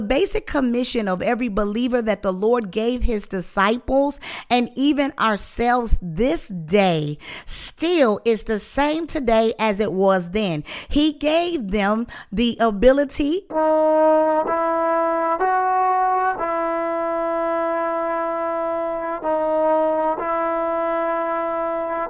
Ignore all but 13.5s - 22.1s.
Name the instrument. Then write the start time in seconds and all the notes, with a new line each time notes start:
trombone
13.50 D#4
14.47 E4
15.39 F#4
16.38 E4
19.22 D#4
20.19 E4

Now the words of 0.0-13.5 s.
basic commission of every believer that the Lord gave his disciples and even ourselves this day still is the same today as it was then. He gave them the ability